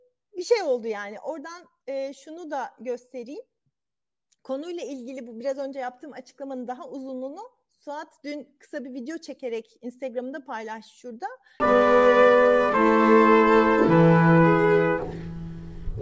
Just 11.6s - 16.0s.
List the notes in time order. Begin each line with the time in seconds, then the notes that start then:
11.60 G#3 B3 B4 D5
12.71 A3 E4 A4 C5
13.87 E3 B4
14.43 G#4